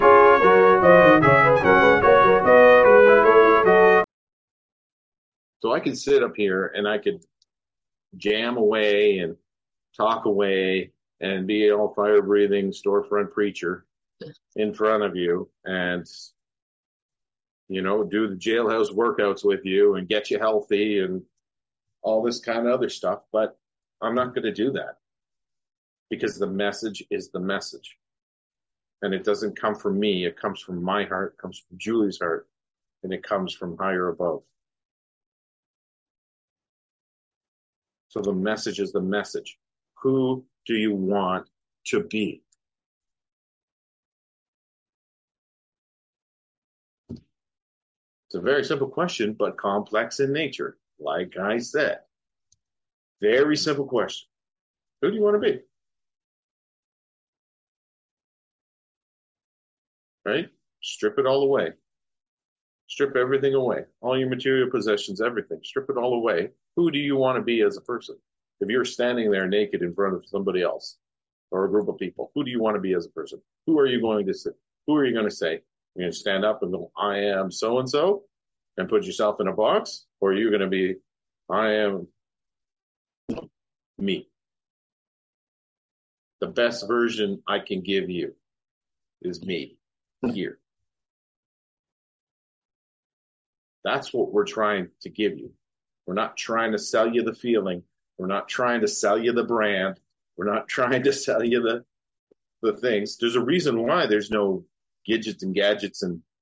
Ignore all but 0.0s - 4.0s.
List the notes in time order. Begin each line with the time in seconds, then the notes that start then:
0.00 C#4 F4 G#4 C#5
0.40 F#3 F#4 A#4
0.81 F3 C5 D#5
1.01 D#3
1.21 C#3 G#4 C#5 E5
1.43 B4
1.54 G#5
1.61 F#3 C#4 A#4 F#5
1.80 G#3 B4
2.01 A#3 F#4 C#5
2.22 F#3 A#4
2.44 B3 B4 D#5
2.84 G#3 B4
3.07 E4
3.23 A3 A4 C#5
3.43 E4
3.56 A4
3.64 F#3 F#4 D#5